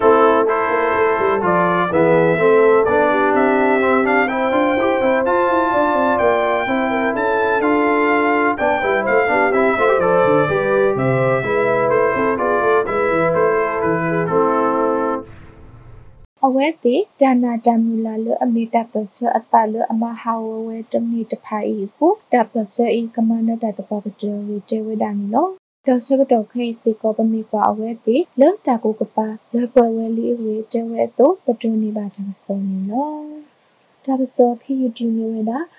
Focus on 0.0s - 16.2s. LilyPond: <<
  \new Staff \with { instrumentName = "trumpet" } { \time 4/4 \tempo 4 = 126 a'4 c''2 d''4 | e''2 d''4 e''4~ | e''8 f''8 g''2 a''4~ | a''4 g''2 a''4 |
f''2 g''4 f''4 | e''4 d''2 e''4~ | e''4 c''4 d''4 e''4 | c''4 b'4 a'2 | }
  \new Staff \with { instrumentName = "horn" } { \time 4/4 e'4 a'2. | gis'4 a'4. g'4.~ | g'4 c''2. | d''2 c''8 ais'8 a'4~ |
a'2 d''8 b'8 c''8 g'8~ | g'8 c''4. b'4 c''4 | b'4. a'8 gis'8 a'8 b'4~ | b'8 a'4 gis'8 e'2 | }
  \new Staff \with { instrumentName = "trombone" } { \time 4/4 c'4 e'2 f'4 | b4 c'4 d'2 | c'8 d'8 e'8 f'8 g'8 e'8 f'4~ | f'2 e'2 |
f'2 d'8 e'4 d'8 | e'8 f'16 g'16 a'4 g'2 | e'2 f'4 e'4~ | e'2 c'2 | }
  \new Staff \with { instrumentName = "tuba" } { \time 4/4 a4. ais8 a8 g8 f4 | e4 a4 b4 c'4~ | c'4. d'8 e'8 c'8 f'8 e'8 | d'8 c'8 ais4 c'4 cis'4 |
d'2 b8 g8 a8 b8 | c'8 a8 f8 d8 g4 c4 | gis4 a8 c'8 b8 a8 gis8 e8 | a4 e4 a2 | }
>>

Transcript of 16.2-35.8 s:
အဝဲတိဒါနာတမူလာလအမီတပစအတလအမဟာဝဝဲတမီတဖိုင်ဟုတပစဤကမနတတပကတဝေတေဝဒနီလောတော်စကတော့ခိစီကောပမီကွာအဝဲတိလောတာကိုကပါလွယ်ပွဲဝဲလီဝေတေဝဲတော့ပတူနီပါတဆုံနီလောဒါပစောခိယူဒီနီဝဲတာ